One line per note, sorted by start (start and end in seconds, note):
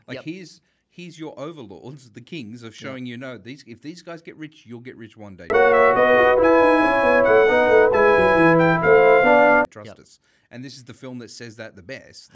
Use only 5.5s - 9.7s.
5.50 5.94 A#3
5.50 6.37 F#4
5.50 5.95 C#5
5.50 5.72 F#5
5.72 5.94 E5
5.95 6.17 B3
5.95 6.80 B4
5.95 6.39 D#5
6.17 6.39 F#4
6.37 7.46 E4
6.37 6.60 E4
6.37 7.24 G#5
6.60 6.82 D#4
6.80 7.03 C#4
6.80 7.46 C#5
7.03 7.24 B3
7.24 7.49 A3
7.24 7.89 F#5
7.47 7.68 B3
7.47 7.91 D#4
7.47 8.79 B4
7.68 7.90 A3
7.92 8.15 G#3
7.92 9.23 E4
7.92 8.58 G#5
8.17 8.35 F#3
8.35 8.78 E3
8.58 8.80 G5
8.81 9.22 A3
8.81 9.26 C5
8.81 9.65 F5
9.22 9.65 B3
9.22 9.65 D4
9.22 9.65 D5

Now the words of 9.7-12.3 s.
Trust Yep. us. And this is the film that says that the best.